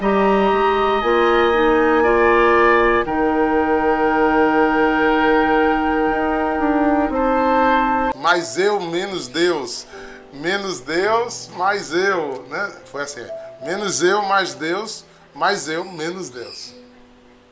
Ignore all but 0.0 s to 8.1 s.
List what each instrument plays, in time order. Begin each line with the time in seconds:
0.00 bassoon G3, clarinet G4, oboe D#5, flute A#5
0.51 bassoon G#3
1.01 bassoon A#3, clarinet F4, flute G#5
1.53 clarinet D#4
2.03 clarinet F4, oboe D5
3.05 bassoon D#3, clarinet D#4, oboe A#4, flute G5
6.10 bassoon D#4
6.59 bassoon D4
7.09 bassoon C4, oboe C5, flute A5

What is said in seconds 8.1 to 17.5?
Mais eu, menos Deus. Menos Deus, mais eu. Né? Foi assim. Menos eu, mais Deus. Mais eu, menos Deus.